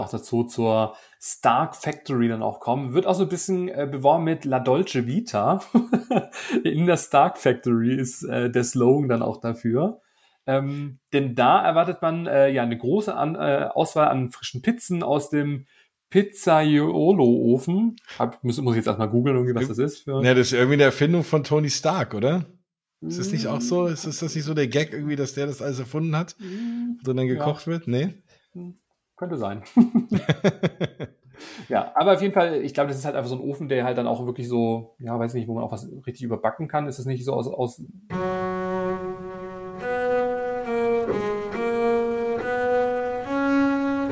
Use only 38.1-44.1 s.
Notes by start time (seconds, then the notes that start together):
38.10 F#3
39.81 B3
40.65 A#3
41.11 G#3
41.54 A#3
42.41 B3
43.24 C#4